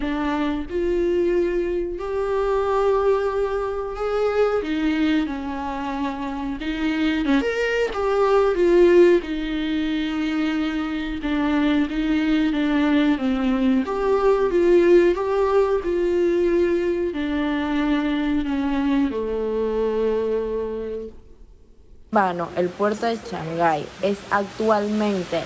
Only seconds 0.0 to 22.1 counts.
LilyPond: \new Staff \with { instrumentName = "viola" } { \time 4/4 \tempo 4 = 91 d'4 f'2 g'4~ | g'2 gis'4 dis'4 | cis'2 dis'4 cis'16 ais'8. | g'4 f'4 dis'2~ |
dis'4 d'4 dis'4 d'4 | c'4 g'4 f'4 g'4 | f'2 d'2 | cis'4 a2. | }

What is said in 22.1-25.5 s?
vano, el puerto de Shanghái es actualmente